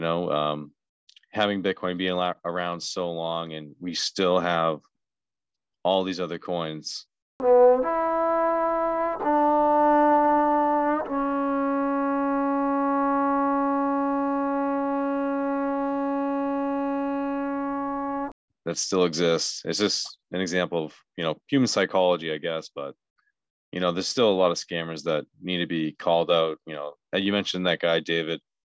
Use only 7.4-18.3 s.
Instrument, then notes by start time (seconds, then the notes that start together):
trombone
7.40 B3
7.82 E4
9.23 D4
11.05 C#4